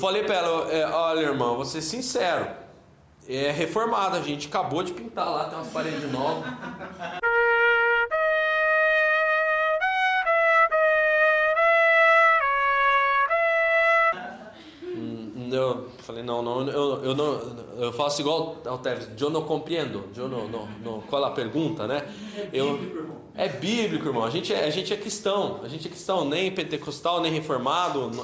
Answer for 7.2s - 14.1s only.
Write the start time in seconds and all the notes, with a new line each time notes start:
7.22 A#4
8.10 D#5
9.80 F#5
10.25 E5
10.71 D#5
11.55 E5
12.40 C#5
13.29 E5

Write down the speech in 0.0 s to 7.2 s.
falei para ela, é, olha irmão, vou ser sincero, é reformada, a gente acabou de pintar lá, tem umas paredes novas.